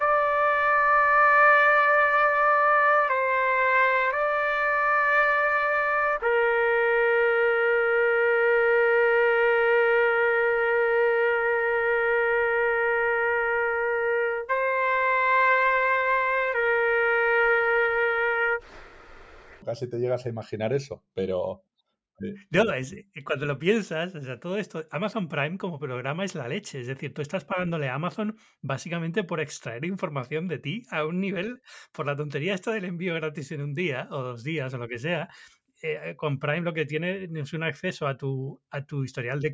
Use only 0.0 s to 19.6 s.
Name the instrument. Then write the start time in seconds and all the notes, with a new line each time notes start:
trumpet
0.00 D5
3.09 C5
4.11 D5
6.22 A#4
14.48 C5
16.54 A#4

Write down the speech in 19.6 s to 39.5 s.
Casi te llegas a imaginar eso, pero, no, es, eh, cuando lo piensas, o sea, todo esto, Amazon Prime como programa es la leche. Es decir, tú estás pagándole a Amazon básicamente por extraer información de ti a un nivel, por la tontería esta del envío gratis en un día o dos días o lo que sea. Eh, con Prime lo que tiene es un acceso a tu, a tu historial de